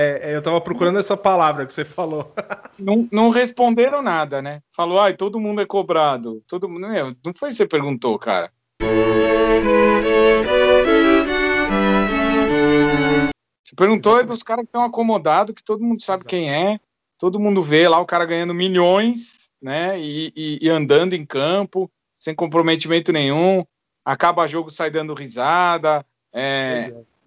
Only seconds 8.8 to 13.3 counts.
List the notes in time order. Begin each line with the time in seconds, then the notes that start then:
8.80 A2 E4 A4 C#5
9.23 A3
9.62 G#3 B4
10.02 A3 A4 C#5
10.44 B3 F#4 B4 D5
10.84 C#4 E4 A4 E5
11.03 G4
11.25 D4 F#4 F#5
11.67 G3 B4 E5
12.07 A3 C#4 A4
12.48 D3 D4 F#5
12.89 C#4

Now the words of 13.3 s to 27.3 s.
Você perguntou é dos caras que estão acomodados, que todo mundo sabe Exatamente. quem é, todo mundo vê lá o cara ganhando milhões, né? E, e, e andando em campo, sem comprometimento nenhum. Acaba jogo, sai dando risada. É,